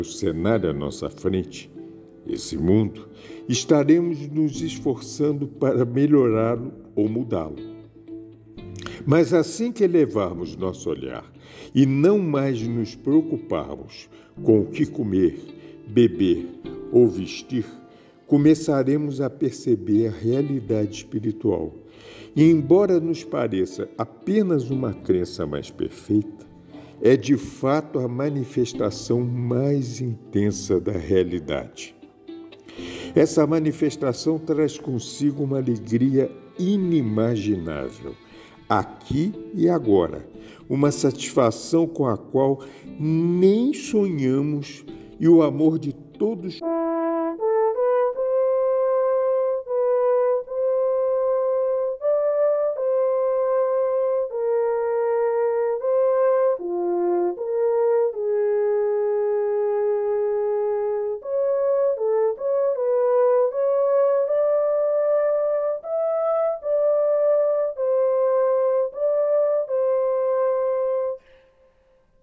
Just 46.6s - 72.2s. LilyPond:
\new Staff \with { instrumentName = "horn" } { \time 4/4 \tempo 4 = 78 e'4 a'8 b'8 c''2 | b'4 c''2 d''4 | c''2 ais'2 | c''4 f'4 ais'4 gis'4~ |
gis'2. cis''4 | a'8 cis''8 b'4 cis''4 d''4~ | d''4 e''4 d''4. c''8~ | c''4 d''4 c''2 | }